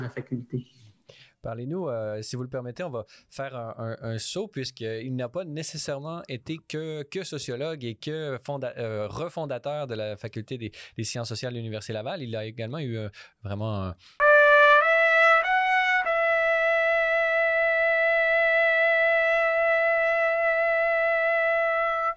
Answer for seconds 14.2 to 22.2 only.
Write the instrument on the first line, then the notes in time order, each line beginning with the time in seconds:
trumpet
14.20 D5
14.81 E5
15.43 F#5
16.05 E5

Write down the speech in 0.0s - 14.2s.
à la faculté. Parlez-nous, euh, si vous le permettez, on va faire un, saut puisqu'il n'a pas nécessairement été que, sociologue et que euh, refondateur de la faculté des, sciences sociales de l'Université Laval. Il a également eu euh, vraiment